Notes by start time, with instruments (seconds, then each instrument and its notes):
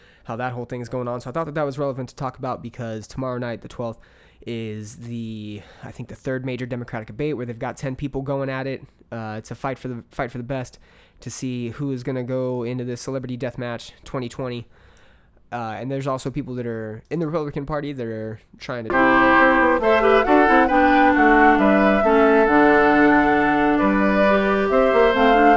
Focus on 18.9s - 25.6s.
18.90 bassoon C3, clarinet E4, oboe G4, flute C5
19.39 bassoon C4
19.59 bassoon B3
19.79 bassoon A3, clarinet A4, oboe C5, flute E5
20.00 clarinet G4, oboe B4
20.23 bassoon D4, clarinet F#4, oboe A4, flute F#5
20.46 bassoon C4, clarinet E4
20.67 bassoon B3, clarinet D4, oboe B4, flute G5
21.14 bassoon A3, oboe F#4, flute F#5
21.58 bassoon G3, oboe B4, flute E5
22.02 bassoon A3, clarinet C#4, oboe A4
22.46 bassoon D3, clarinet D4, flute F#5
23.77 bassoon G3, oboe B4, flute D5
24.28 clarinet G4
24.69 bassoon C4, oboe C5, flute E5
24.93 bassoon A#3
25.13 bassoon A3, clarinet C4, flute F5
25.33 clarinet D4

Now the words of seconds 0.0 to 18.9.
how that whole thing is going on. So I thought that that was relevant to talk about because tomorrow night, the 12th, is the I think the third major Democratic debate where they've got 10 people going at it uh, to fight for the fight for the best to see who is going to go into the Celebrity Death Match 2020. Uh, and there's also people that are in the Republican Party that are trying to